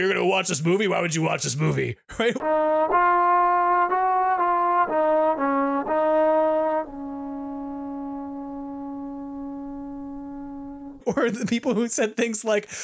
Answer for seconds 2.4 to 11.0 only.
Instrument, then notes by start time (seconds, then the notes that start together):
trombone
2.40 D#4
2.91 F4
3.89 F#4
4.39 F4
4.89 D#4
5.36 C#4
5.87 D#4
6.84 C#4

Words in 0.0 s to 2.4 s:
you're to watch this movie? Why would you watch this movie?" Right?